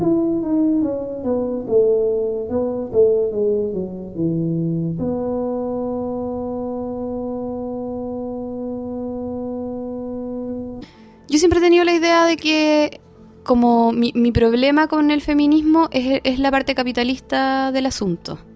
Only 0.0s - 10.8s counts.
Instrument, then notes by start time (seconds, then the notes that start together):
tuba
0.00 E4
0.41 D#4
0.81 C#4
1.23 B3
1.67 A3
2.49 B3
2.92 A3
3.31 G#3
3.73 F#3
4.15 E3
4.98 B3